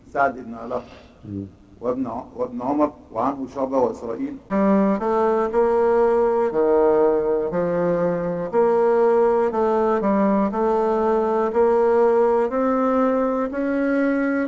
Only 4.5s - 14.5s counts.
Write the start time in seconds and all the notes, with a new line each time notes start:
4.50 G3
4.99 A3
5.52 A#3
6.51 D#3
7.50 F3
8.51 A#3
9.51 A3
10.00 G3
10.51 A3
11.53 A#3
12.50 C4
13.51 C#4